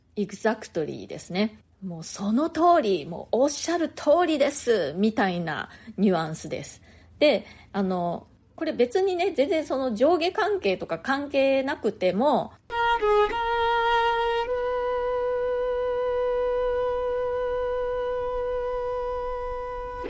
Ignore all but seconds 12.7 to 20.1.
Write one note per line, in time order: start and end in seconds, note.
12.70 12.99 A#4
13.00 13.29 G#4
13.31 14.46 A#4
14.46 20.05 B4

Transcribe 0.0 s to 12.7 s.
exactly ですね。もうその通りもうおっしゃる通りですみたいなニュアンスです。であのこれ別にね全然その上下関係とか関係なくても